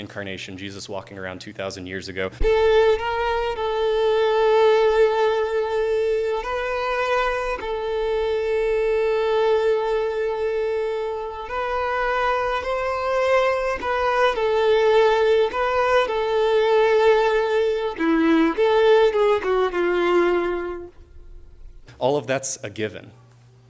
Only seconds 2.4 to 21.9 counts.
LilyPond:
\new Staff \with { instrumentName = "violin" } { \time 4/4 \tempo 4 = 104 a'4 ais'4 a'2~ | a'2. b'4~ | b'4 a'2.~ | a'2.~ a'8. b'16~ |
b'4.~ b'16 c''2 b'16~ | b'8. a'2 b'4 a'16~ | a'2. e'4 | a'4 gis'8 fis'8 f'2 | }